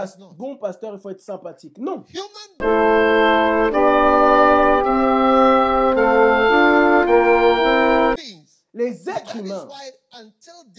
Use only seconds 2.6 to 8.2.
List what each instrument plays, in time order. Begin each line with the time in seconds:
2.60 bassoon A3, horn E4, saxophone A4, oboe C5
3.70 bassoon B3, horn D4, saxophone G4, oboe D5
4.83 horn C4, bassoon C4, oboe E5
5.94 bassoon A3, saxophone A4, oboe F5
6.47 bassoon D4, horn F4
7.06 bassoon A#3, saxophone A#4, oboe G5
7.57 bassoon C4, horn E4